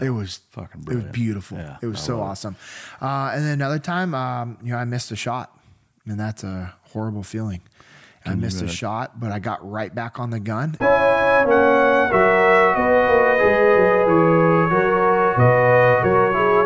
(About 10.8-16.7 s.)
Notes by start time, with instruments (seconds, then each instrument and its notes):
10.80 tuba C#4, trombone E4, horn C#5, trumpet G#5
11.44 tuba A#3, trombone C#4, trumpet F#5
12.09 tuba F#3, trombone F#4, horn A#4, trumpet E5
12.74 tuba B3, horn B4, trumpet D#5
13.08 tuba A#3
13.38 tuba G#3, trombone G#4
13.75 tuba F#3
14.06 tuba E3, trumpet C#5
14.69 tuba F#3, trombone F#4, horn A#4
15.36 tuba B2, horn B4, trumpet D#5
16.02 tuba F#3, horn A#4, trumpet C#5
16.32 trombone E4, horn G#4